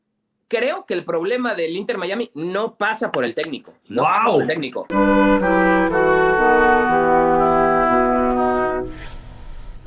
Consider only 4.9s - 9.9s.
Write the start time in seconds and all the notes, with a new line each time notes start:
4.90 G3 D4 B4
5.39 F#3 E4 G4
5.88 E3 F#4 A4
6.36 D#3 B3
6.87 E3 G4
7.38 E4
7.87 B2 F#4
8.34 D#4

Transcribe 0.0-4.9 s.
creo que el problema del Inter Miami no pasa por el técnico. No pasa por el técnico.